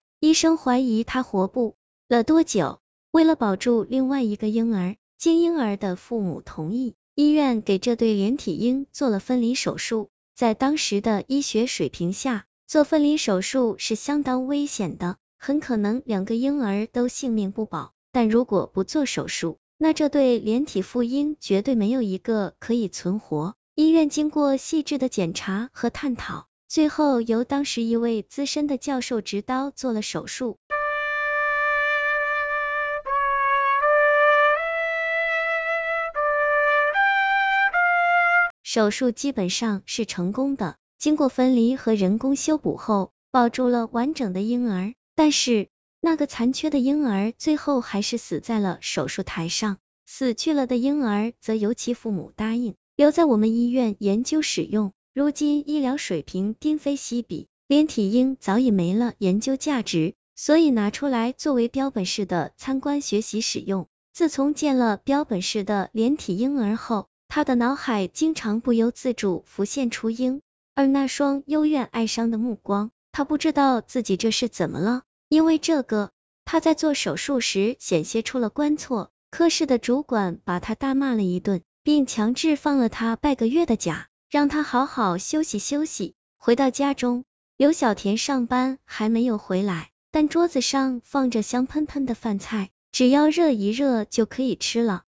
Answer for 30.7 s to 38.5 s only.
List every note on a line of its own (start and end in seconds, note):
30.70 33.02 D5
33.06 33.81 C#5
33.81 34.56 D5
34.56 36.12 E5
36.14 36.92 D5
36.93 37.71 G5
37.72 38.50 F5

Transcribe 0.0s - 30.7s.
医生怀疑她活不了多久。为了保住另外一个婴儿，经婴儿的父母同意，医院给这对连体婴做了分离手术。在当时的医学水平下，做分离手术是相当危险的，很可能两个婴儿都性命不保。但如果不做手术，那这对连体妇婴绝对没有一个可以存活。医院经过细致的检查和探讨，最后由当时一位资深的教授执刀做了手术。